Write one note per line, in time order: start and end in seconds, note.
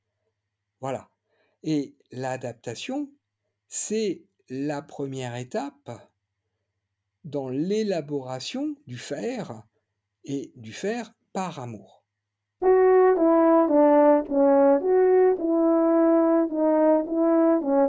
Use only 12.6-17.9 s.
12.62 13.16 F#4
13.16 13.68 E4
13.68 14.24 D4
14.28 14.80 C#4
14.80 15.36 F#4
15.39 16.49 E4
16.49 17.05 D#4
17.06 17.61 E4
17.61 17.88 C#4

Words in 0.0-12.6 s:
Voilà. Et l'adaptation, c'est la première étape dans l'élaboration du faire et du faire par amour.